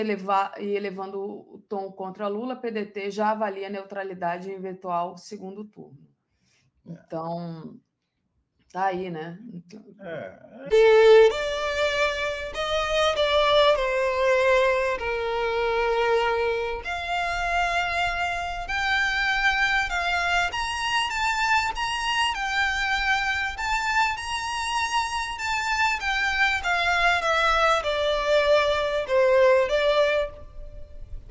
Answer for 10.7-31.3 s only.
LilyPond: \new Staff \with { instrumentName = "violin" } { \time 4/4 \tempo 4 = 98 a'4 d''2 dis''4 | d''4 c''2 ais'4~ | ais'2 f''2~ | f''4 g''2 f''4 |
ais''4 a''4 ais''4 g''4~ | g''4 a''4 ais''2 | a''4 g''4 f''4 e''4 | d''2 c''4 d''4 | }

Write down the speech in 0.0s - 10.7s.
elevar, e elevando o tom contra Lula, PDT já avalia neutralidade em eventual segundo turno. É. Então, tá aí, né? Então, é,